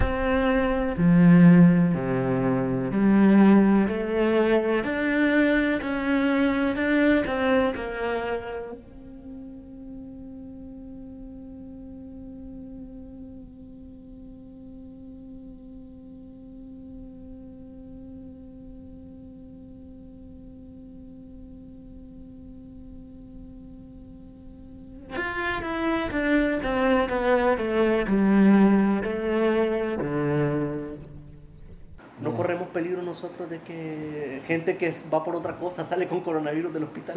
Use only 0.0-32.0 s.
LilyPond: \new Staff \with { instrumentName = "cello" } { \time 4/4 \tempo 4 = 62 c'4 f4 c4 g4 | a4 d'4 cis'4 d'8 c'8 | ais4 c'2.~ | c'1~ |
c'1~ | c'1~ | c'2 f'8 e'8 d'8 c'8 | b8 a8 g4 a4 d4 | }